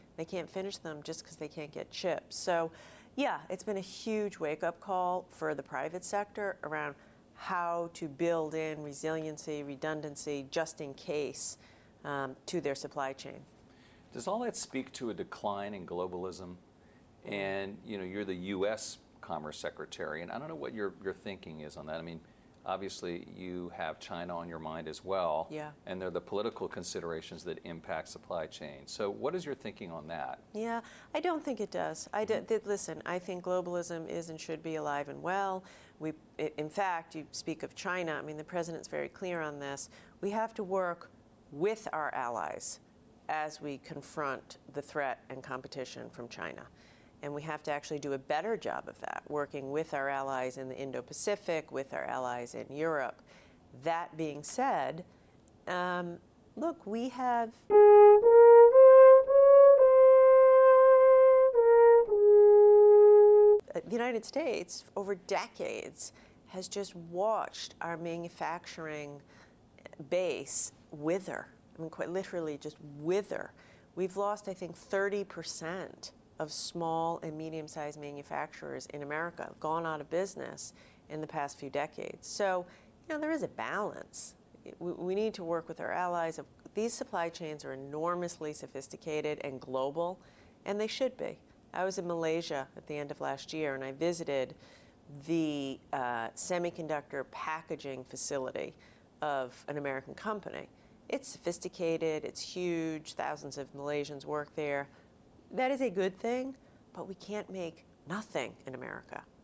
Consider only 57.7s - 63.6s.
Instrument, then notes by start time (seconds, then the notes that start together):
horn
57.70 G#4
58.22 A#4
58.71 C5
59.26 C#5
59.77 C5
61.54 A#4
62.08 G#4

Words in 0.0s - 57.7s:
They can't finish them just because they can't get chips. So, yeah, it's been a huge wake up call for the private sector around how to build in resiliency, redundancy, just in case um, to their supply chain. Does all that speak to a decline in globalism? and you know you're the U.S. Commerce Secretary, and I don't know what your your thinking is on that. I mean, obviously you have China on your mind as well, yeah. and they're the political considerations that impact supply chain. So, what is your thinking on that? Yeah, I don't think it does. I mm-hmm. did, listen. I think globalism is and should be alive and well. We, in fact, you speak of China. I mean, the president's very clear on this. We have to work with our allies as we confront the threat and competition from China. And we have to actually do a better job of that, working with our allies in the Indo Pacific, with our allies in Europe. That being said, um, look, we have,